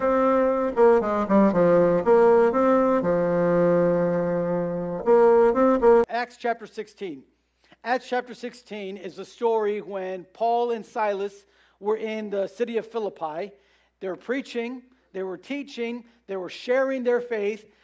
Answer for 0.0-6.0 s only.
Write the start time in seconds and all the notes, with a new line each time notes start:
0.00 C4
0.76 A#3
1.00 G#3
1.28 G3
1.52 F3
2.04 A#3
2.52 C4
3.01 F3
5.04 A#3
5.53 C4
5.81 A#3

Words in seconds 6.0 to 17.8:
Acts chapter 16. Acts chapter 16 is the story when Paul and Silas were in the city of Philippi. They were preaching, they were teaching, they were sharing their faith,